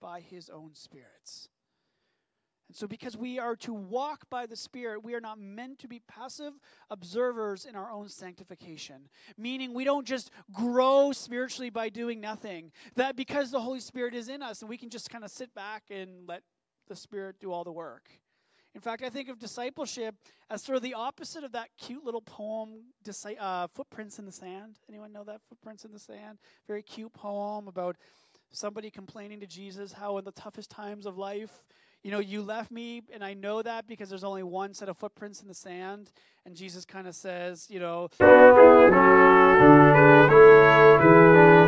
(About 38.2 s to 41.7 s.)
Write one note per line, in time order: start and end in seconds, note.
38.20 38.87 B3
38.20 38.91 B3
38.20 38.53 D4
38.20 38.55 F#4
38.56 38.90 E4
38.56 38.90 G#4
38.87 39.56 F#3
38.87 39.58 C#4
38.87 39.94 F#4
38.87 39.94 A4
39.58 40.27 D3
39.58 40.28 D4
39.94 40.29 G#4
39.94 40.28 B4
40.27 40.97 A3
40.27 41.33 E4
40.27 41.00 A4
40.27 40.98 C#5
40.99 41.67 E3
40.99 41.67 G#4
40.99 41.67 B4
41.33 41.67 D4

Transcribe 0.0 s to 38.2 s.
by His own spirits. And so, because we are to walk by the Spirit, we are not meant to be passive observers in our own sanctification. Meaning, we don't just grow spiritually by doing nothing. That because the Holy Spirit is in us and we can just kind of sit back and let the Spirit do all the work. In fact, I think of discipleship as sort of the opposite of that cute little poem, uh, Footprints in the Sand. Anyone know that? Footprints in the Sand? Very cute poem about somebody complaining to Jesus how in the toughest times of life, you know, you left me, and I know that because there's only one set of footprints in the sand. And Jesus kind of says, you know,